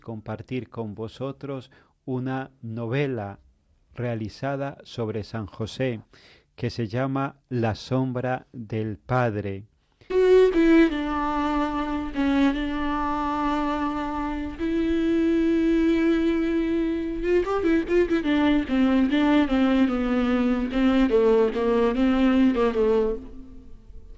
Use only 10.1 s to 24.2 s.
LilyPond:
\new Staff \with { instrumentName = "viola" } { \time 4/4 \tempo 4 = 147 fis'4 e'4 d'2~ | d'4 cis'4 d'2~ | d'2. e'4~ | e'1~ |
e'4. f'8 g'8 e'8 f'8 e'8 | d'4 c'4 d'4 c'4 | b2 c'4 a4 | ais4 c'4. ais8 a4 | }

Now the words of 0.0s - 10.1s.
compartir con vosotros una novela realizada sobre San José que se llama La sombra del Padre